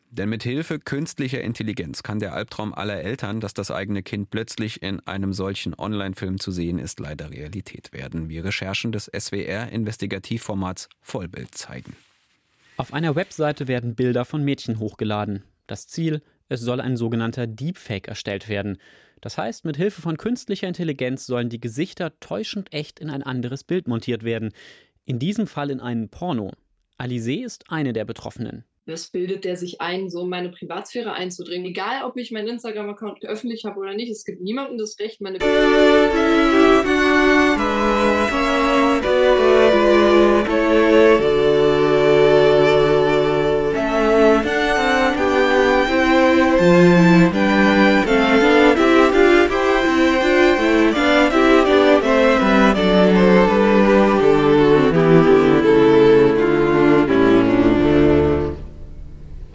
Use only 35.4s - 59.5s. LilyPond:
<<
  \new Staff \with { instrumentName = "violin" } { \time 4/4 \tempo 4 = 83 d''4 e''4 fis''4 e''4~ | e''4 d''2 cis''4 | d''2.~ d''8 e''8~ | e''8 fis''4 g''2 a''8~ |
a''8 g''4 f''4 e''8 f''8 g''8~ | g''4. f''8 e''8 d''8 e''4 | d''8 c''8 b'4 a'4 g'4 | a'4 f'4 e'8 d'4. | }
  \new Staff \with { instrumentName = "violin" } { \time 4/4 a'4. g'8 fis'4 b'4 | cis''4 b'2 a'4~ | a'1~ | a'4. g'4 c''4.~ |
c''8 b'4 a'4 g'4 c''8~ | c''4. d''8 g'4 c''8 b'8 | a'4. g'4 fis'8 e'4~ | e'4. d'8 cis'4 a4 | }
  \new Staff \with { instrumentName = "viola" } { \time 4/4 fis'4 e'4 d'2 | cis'4 fis'4 f'4 e'4 | fis'2.~ fis'8 cis'8~ | cis'8 d'2 e'4 f'8 |
e'8 d'4 c'8 d'8 e'8 f'8 g'8 | e'8 f'8 e'8 d'8 e'8 d'8 c'4 | d'2~ d'8. c'16 b4 | a2 g8 f4. | }
  \new Staff \with { instrumentName = "cello" } { \time 4/4 d'4 cis'4 d'4 gis4 | ais4 b8 a8 gis4 a4 | d2.~ d8 a8~ | a8 d'8 c'8 b4 c'4 f8~ |
f8 g4 a8 b8 c'8 d'8 e'8 | c'8 d'8 a8 b8 c'8 b8 a8 g8 | fis4 g4 d4 e8 d8 | cis4 d4 a,4 d,4 | }
>>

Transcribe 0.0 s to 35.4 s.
Denn mit Hilfe künstlicher Intelligenz kann der Albtraum aller Eltern, dass das eigene Kind plötzlich in einem solchen Online-Film zu sehen ist, leider Realität werden, wie Recherchen des SWR-Investigativformats Vollbild zeigen. Auf einer Webseite werden Bilder von Mädchen hochgeladen. Das Ziel, es soll ein sogenannter Deepfake erstellt werden. Das heißt, mit Hilfe von künstlicher Intelligenz sollen die Gesichter täuschend echt in ein anderes Bild montiert werden. In diesem Fall in einen Porno. Alice ist eine der Betroffenen. Das bildet der sich ein, so in meine Privatsphäre einzudringen. Egal, ob ich meinen Instagram-Account öffentlich habe oder nicht, es gibt niemandem das Recht, meine